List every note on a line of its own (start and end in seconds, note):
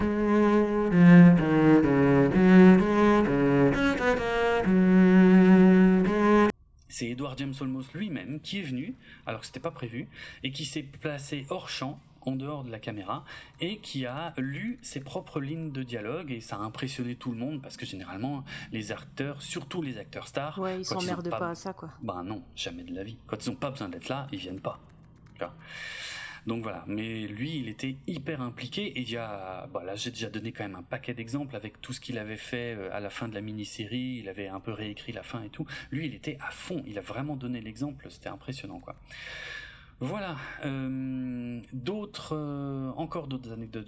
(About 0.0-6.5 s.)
0.00 0.91 G#3
0.91 1.37 F3
1.39 1.83 D#3
1.83 2.30 C#3
2.34 2.79 F#3
2.79 3.25 G#3
3.27 3.73 C#3
3.74 3.97 C#4
3.98 4.17 B3
4.17 4.63 A#3
4.65 6.04 F#3
6.06 6.50 G#3